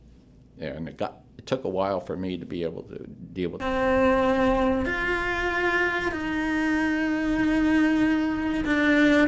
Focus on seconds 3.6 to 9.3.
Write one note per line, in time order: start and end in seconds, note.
3.60 4.85 C4
4.85 6.11 F4
6.11 8.64 D#4
8.65 9.28 D4